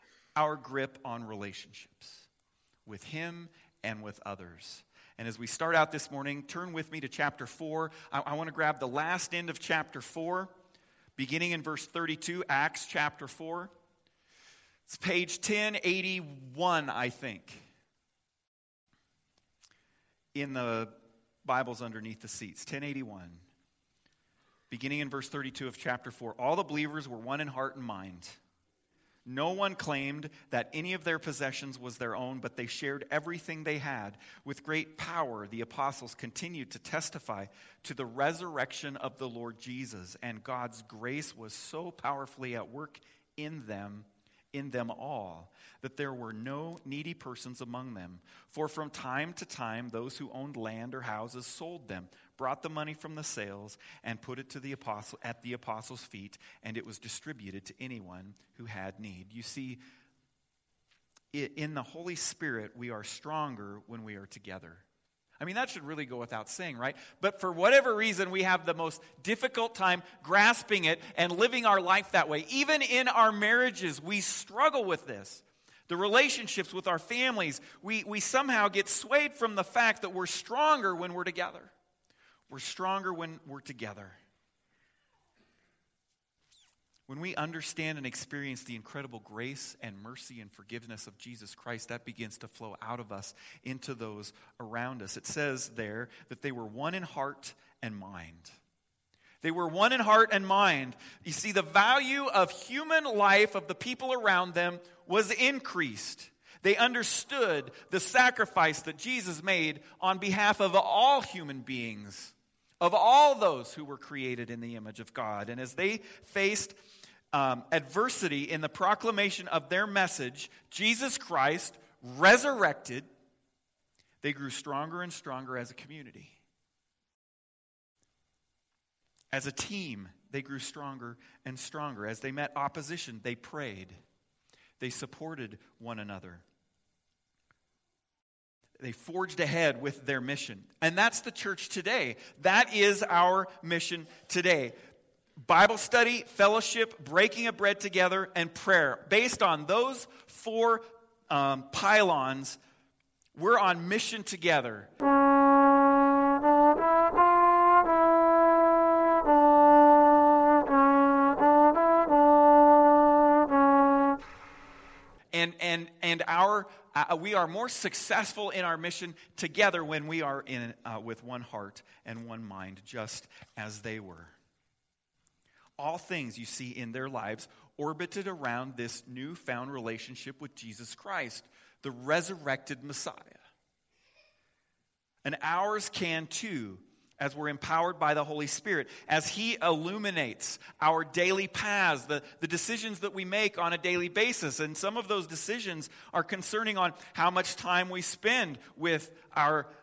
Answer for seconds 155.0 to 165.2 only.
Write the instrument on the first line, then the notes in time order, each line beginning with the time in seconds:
trombone
155.00 C#4
156.41 D4
156.77 E4
157.16 F4
157.85 E4
159.24 D4
160.66 C#4
161.39 D4
161.74 E4
162.08 D4
163.48 C#4